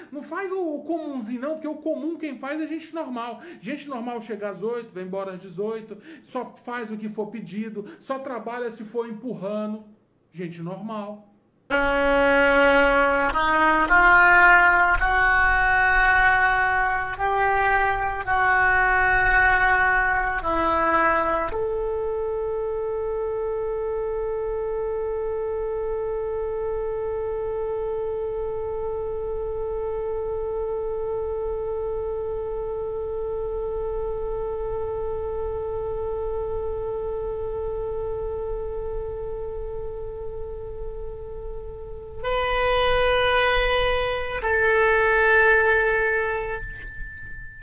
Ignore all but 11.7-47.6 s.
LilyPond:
\new Staff \with { instrumentName = "oboe" } { \time 4/4 \tempo 4 = 55 cis'4. dis'8 f'4 fis'4~ | fis'4 g'4 fis'2 | e'4 a'2.~ | a'1~ |
a'1~ | a'1~ | a'1 | b'2 a'2 | }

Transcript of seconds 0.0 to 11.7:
Não faz o comumzinho, não, porque o comum quem faz é gente normal. Gente normal chega às 8, vai embora às 18, só faz o que for pedido, só trabalha se for empurrando. Gente normal.